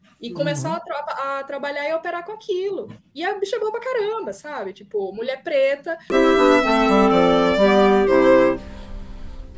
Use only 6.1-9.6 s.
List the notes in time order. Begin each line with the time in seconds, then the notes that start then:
6.10 C4 E4 G4 E5
6.37 B3 D4
6.61 A3 C4 A4
6.88 G3
7.10 F3 D5
7.56 G3 B3 G4
8.06 C3 E4 C5